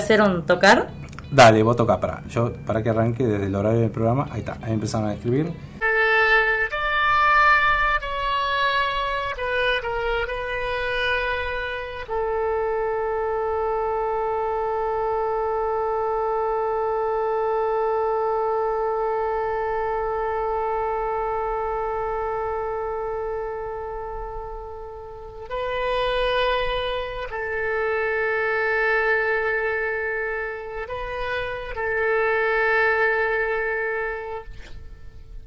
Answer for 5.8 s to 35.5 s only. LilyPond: \new Staff \with { instrumentName = "oboe" } { \time 4/4 \tempo 4 = 67 a'4 d''4. cis''4. | b'8 ais'8 b'2 a'4~ | a'1~ | a'1~ |
a'1~ | a'2 b'2 | a'1 | b'4 a'2. | }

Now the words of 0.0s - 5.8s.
hacer un tocar? Dale, vos toca para. Yo, para que arranque desde el horario del programa. Ahí está, ahí empezaron a escribir.